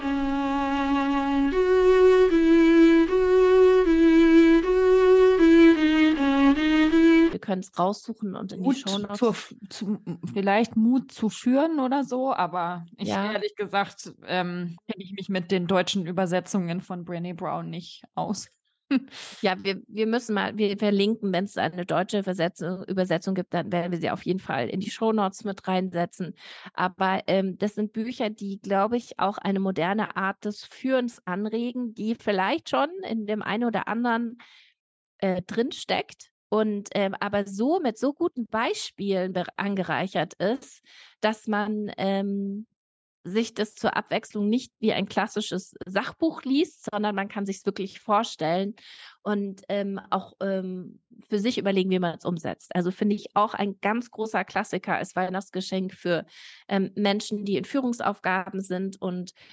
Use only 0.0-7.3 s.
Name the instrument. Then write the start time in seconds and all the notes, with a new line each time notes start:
viola
0.00 C#4
1.52 F#4
2.30 E4
3.08 F#4
3.85 E4
4.63 F#4
5.38 E4
5.75 D#4
6.16 C#4
6.55 D#4
6.90 E4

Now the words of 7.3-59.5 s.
Wir können es raussuchen und in Mut die Show zu, zu, vielleicht Mut zu führen oder so, aber ich ja. ehrlich gesagt ähm, kenne ich mich mit den deutschen Übersetzungen von Brené Brown nicht aus. ja, wir, wir müssen mal, wir verlinken, wenn es eine deutsche Übersetzung, Übersetzung gibt, dann werden wir sie auf jeden Fall in die Show Notes mit reinsetzen. Aber ähm, das sind Bücher, die, glaube ich, auch eine moderne Art des Führens anregen, die vielleicht schon in dem einen oder anderen äh, drin steckt, und ähm, aber so mit so guten Beispielen angereichert ist, dass man ähm, sich das zur Abwechslung nicht wie ein klassisches Sachbuch liest, sondern man kann sich es wirklich vorstellen und ähm, auch ähm, für sich überlegen, wie man es umsetzt. Also finde ich auch ein ganz großer Klassiker als Weihnachtsgeschenk für ähm, Menschen, die in Führungsaufgaben sind und